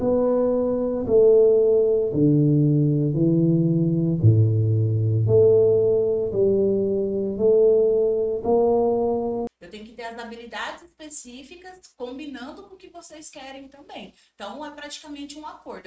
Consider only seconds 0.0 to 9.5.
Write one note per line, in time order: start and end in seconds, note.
0.00 1.05 B3
1.07 2.12 A3
2.13 3.13 D3
3.13 4.19 E3
4.22 5.26 A2
5.26 6.32 A3
6.32 7.37 G3
7.37 8.43 A3
8.44 9.47 A#3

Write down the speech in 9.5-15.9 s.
Eu tenho que ter as habilidades específicas combinando com o que vocês querem também. Então, é praticamente um acordo.